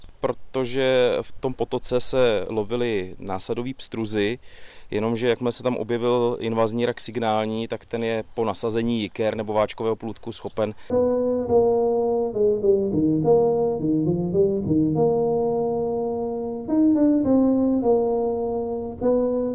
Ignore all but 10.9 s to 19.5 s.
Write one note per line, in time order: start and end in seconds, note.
10.90 11.48 B3
11.48 12.33 A#3
12.33 12.62 G#3
12.62 12.90 G3
12.93 13.22 D#3
13.24 13.80 A#3
13.80 14.05 D#3
14.05 14.33 F3
14.33 14.62 G3
14.66 14.95 D#3
14.95 16.68 A#3
16.68 16.94 D#4
16.94 17.23 D4
17.24 17.82 C4
17.82 18.97 A#3
19.01 19.54 B3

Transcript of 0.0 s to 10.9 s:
Protože v tom potoce se lovily násadové pstruzy, jenomže jakmile se tam objevil invazní rak signální, tak ten je po nasazení jiker nebo váčkového plůdku schopen